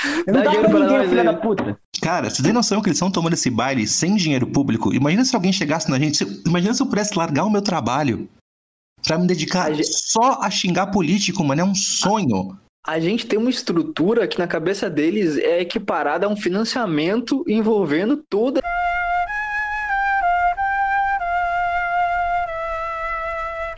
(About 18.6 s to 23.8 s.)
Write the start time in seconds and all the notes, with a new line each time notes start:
18.62 F5
19.26 G#5
19.89 G5
20.21 F5
20.56 G5
21.19 F5
22.46 E5